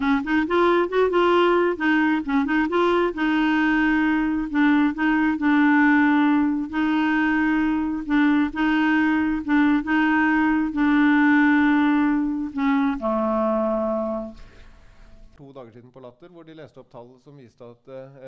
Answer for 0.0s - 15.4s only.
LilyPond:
\new Staff \with { instrumentName = "clarinet" } { \time 4/4 \tempo 4 = 134 cis'8 dis'8 f'4 fis'8 f'4. | dis'4 cis'8 dis'8 f'4 dis'4~ | dis'2 d'4 dis'4 | d'2. dis'4~ |
dis'2 d'4 dis'4~ | dis'4 d'4 dis'2 | d'1 | cis'4 a2. | }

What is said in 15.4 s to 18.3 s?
to dager siden på Latter hvor de leste opp tall som viste at